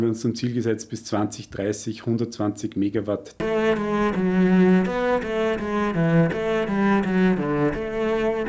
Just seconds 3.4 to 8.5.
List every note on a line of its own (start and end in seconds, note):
3.40 3.76 A3
3.76 4.13 G#3
4.15 4.85 F#3
4.85 5.21 B3
5.22 5.59 A3
5.59 5.94 G#3
5.94 6.30 E3
6.32 6.67 A3
6.67 7.03 G3
7.04 7.37 F#3
7.37 7.73 D3
7.74 8.46 A3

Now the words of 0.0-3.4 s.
wir uns zum Ziel gesetzt, bis 2030 120 Megawatt